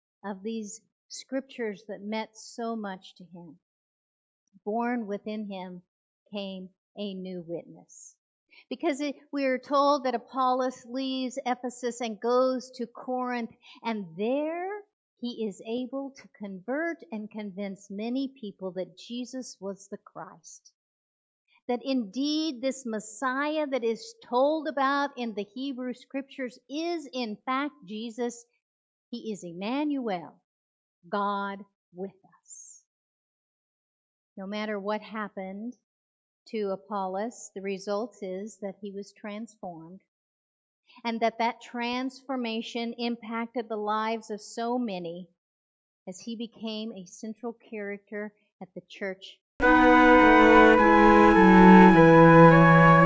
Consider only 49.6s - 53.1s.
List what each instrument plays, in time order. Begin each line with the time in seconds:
49.60 cello B3, clarinet D#4, flute B4, trumpet F#5
50.20 cello A3
50.77 cello G#3, clarinet E4, trumpet G#5
51.33 cello F#3, flute A4
51.93 cello E3, flute B4
52.50 flute C#5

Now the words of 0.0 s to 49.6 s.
of these scriptures that meant so much to him. Born within him came a new witness. Because it, we are told that Apollos leaves Ephesus and goes to Corinth, and there he is able to convert and convince many people that Jesus was the Christ. That indeed this Messiah that is told about in the Hebrew scriptures is in fact Jesus. He is Emmanuel, God with us. No matter what happened, to Apollos, the result is that he was transformed and that that transformation impacted the lives of so many as he became a central character at the church